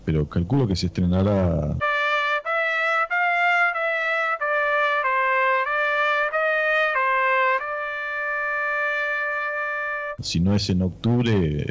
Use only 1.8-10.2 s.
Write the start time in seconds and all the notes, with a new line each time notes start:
1.80 D5
2.45 E5
3.10 F5
3.74 E5
4.40 D5
5.03 C5
5.65 D5
6.32 D#5
6.94 C5
7.59 D5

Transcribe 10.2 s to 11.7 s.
si no es en octubre,